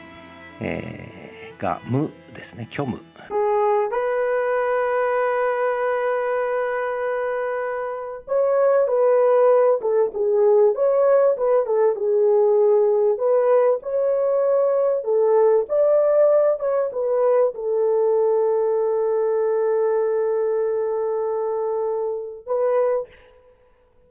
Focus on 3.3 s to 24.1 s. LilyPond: \new Staff \with { instrumentName = "horn" } { \time 4/4 \tempo 4 = 97 gis'4 b'2.~ | b'1 | cis''4 b'4. a'8 gis'4 | cis''4 b'8 a'8 gis'2 |
b'4 cis''2 a'4 | d''4. cis''8 b'4 a'4~ | a'1~ | a'2. b'4 | }